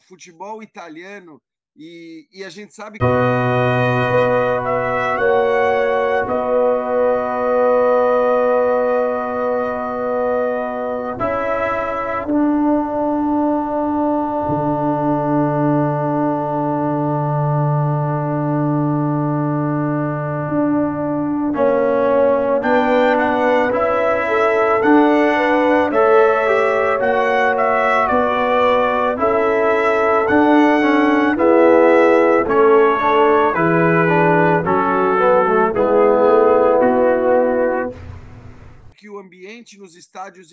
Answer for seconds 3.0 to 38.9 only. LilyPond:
<<
  \new Staff \with { instrumentName = "trumpet" } { \time 4/4 \tempo 4 = 55 dis''4. e''8 fis''4 dis''4~ | dis''2.~ dis''8 e''8~ | e''8 fis''2.~ fis''8~ | fis''1~ |
fis''2 g''8 fis''8 e''4 | fis''4 e''4 fis''8 e''8 d''4 | e''4 fis''4 e''4 cis''4 | b'4 a'4 gis'4 fis'4 | }
  \new Staff \with { instrumentName = "horn" } { \time 4/4 b'2 cis''4 b'4~ | b'2.~ b'8 a'8~ | a'1~ | a'1~ |
a'4 cis''4 b'4. a'8~ | a'8 b'8 cis''2 b'4 | a'2 gis'4 a'4 | gis'4 fis'4 e'2 | }
  \new Staff \with { instrumentName = "trombone" } { \time 4/4 fis'1~ | fis'2.~ fis'8 e'8~ | e'8 d'2.~ d'8~ | d'1~ |
d'4 cis'4 d'4 e'4 | d'4 a'8 g'8 fis'2 | e'4 d'8 cis'8 b4 cis'8 d'8 | e'8 d'8 cis'8 b16 a16 b2 | }
  \new Staff \with { instrumentName = "tuba" } { \time 4/4 b,4 b4 ais4 b4~ | b2.~ b8 cis'8~ | cis'8 d'2 d4.~ | d1 |
d'4 ais4 b4 cis'4 | d'4 a4 ais4 b4 | cis'4 d'4 e'4 a4 | e4 fis4 gis8 a8 b4 | }
>>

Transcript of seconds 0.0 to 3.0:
futebol italiano, e, e a gente sabe